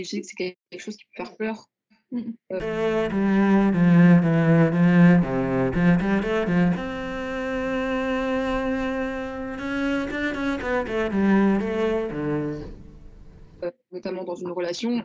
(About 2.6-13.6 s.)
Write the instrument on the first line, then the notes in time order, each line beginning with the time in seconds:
cello
2.60 A3
3.11 G3
3.73 F3
4.22 E3
4.72 F3
5.22 C3
5.74 F3
6.00 G3
6.22 A3
6.47 F3
6.76 C4
9.58 C#4
10.10 D4
10.34 C#4
10.61 B3
10.87 A3
11.11 G3
11.59 A3
12.11 D3